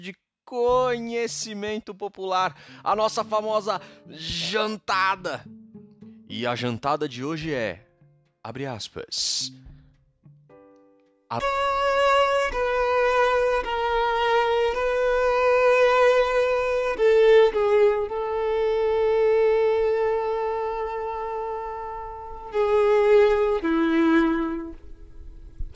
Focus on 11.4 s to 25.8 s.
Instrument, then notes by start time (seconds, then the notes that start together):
violin
11.40 C#5
12.52 B4
13.63 A#4
14.74 B4
16.97 A4
17.53 G#4
18.08 A4
22.51 G#4
23.61 E4